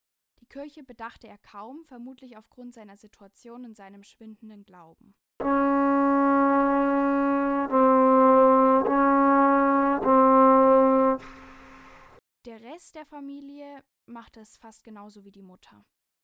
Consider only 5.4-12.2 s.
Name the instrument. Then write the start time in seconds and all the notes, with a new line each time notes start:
trombone
5.40 C#4
7.69 C4
8.86 C#4
10.04 C4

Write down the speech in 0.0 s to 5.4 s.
Die Kirche bedachte er kaum, vermutlich aufgrund seiner Situation und seinem schwindenden Glauben.